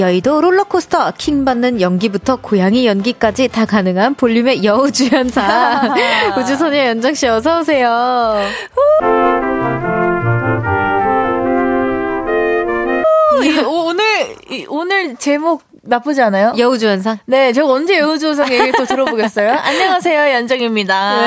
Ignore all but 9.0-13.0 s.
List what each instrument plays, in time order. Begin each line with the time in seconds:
9.00 tuba A3, saxophone C4, flute F4, trumpet A4
9.21 tuba A#3
9.41 tuba C4, flute E4, trumpet G4
9.60 tuba C3, saxophone A#3
9.80 tuba F3, saxophone A3, flute F4, trumpet F4
10.20 tuba A#2, saxophone A#3, flute D4
10.40 tuba A2, saxophone C4
10.62 tuba G2, saxophone D4, flute G4, trumpet A#4
10.86 tuba G3
10.99 tuba A3, saxophone C4, trumpet A4
11.23 tuba A#3, flute F4
11.43 tuba C4, trumpet G4
11.85 flute E4
12.25 tuba A3, flute F4, trumpet D#5
12.63 tuba A#3, saxophone A#3, trumpet D5
12.83 saxophone C4, trumpet D#5